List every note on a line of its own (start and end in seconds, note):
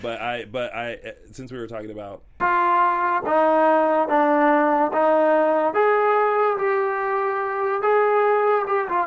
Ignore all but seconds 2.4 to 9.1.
2.40 3.23 F4
3.26 4.08 D#4
4.08 4.92 D4
4.92 5.73 D#4
5.73 6.57 G#4
6.57 7.82 G4
7.82 8.65 G#4
8.67 8.88 G4
8.88 9.07 F4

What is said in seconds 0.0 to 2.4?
But I, but I, uh, since we were talking about